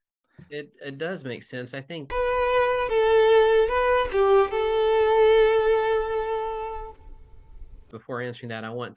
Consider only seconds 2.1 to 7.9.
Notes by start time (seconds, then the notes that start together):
2.10 B4
2.89 A4
3.68 B4
4.12 G4
4.51 A4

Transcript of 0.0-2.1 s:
It it does make sense. I think